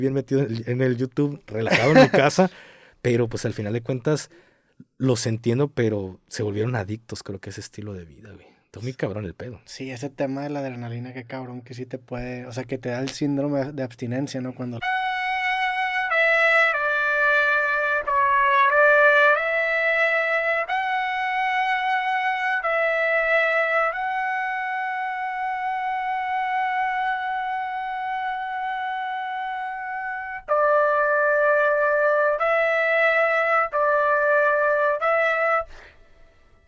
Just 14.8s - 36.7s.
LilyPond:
\new Staff \with { instrumentName = "trumpet" } { \time 4/4 \tempo 4 = 92 fis''2 e''4 d''4~ | d''4 cis''4 d''4 e''4~ | e''4 fis''2. | e''2 fis''2~ |
fis''1~ | fis''1 | d''2. e''4~ | e''4 d''2 e''4 | }